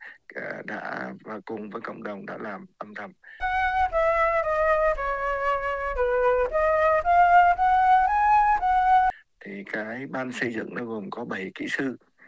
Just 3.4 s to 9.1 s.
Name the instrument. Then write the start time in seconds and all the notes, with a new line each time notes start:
flute
3.40 F#5
3.91 E5
4.43 D#5
4.96 C#5
5.96 B4
6.50 D#5
7.03 F5
7.55 F#5
8.06 G#5
8.59 F#5